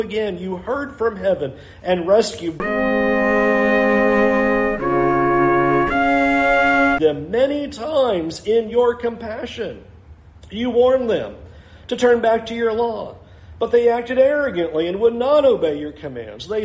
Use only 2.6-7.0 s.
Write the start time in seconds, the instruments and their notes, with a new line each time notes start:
2.60 cello G#3, horn C4, flute G#4, trumpet D#5
4.78 cello C#3, horn F4, trumpet C#5
5.89 cello C#4, horn C#4, trumpet F5